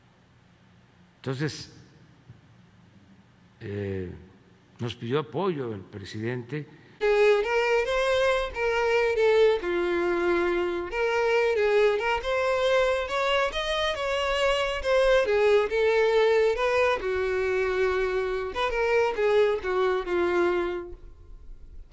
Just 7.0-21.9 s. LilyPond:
\new Staff \with { instrumentName = "violin" } { \time 4/4 \tempo 4 = 138 gis'4 ais'4 c''4. ais'8~ | ais'4 a'4 f'2~ | f'4 ais'4. gis'4 ais'8 | c''2 cis''4 dis''4 |
cis''2 c''4 gis'4 | a'2 b'4 fis'4~ | fis'2~ fis'8 b'8 ais'4 | gis'4 fis'4 f'2 | }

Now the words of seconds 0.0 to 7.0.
Entonces, eh, nos pidió apoyo el presidente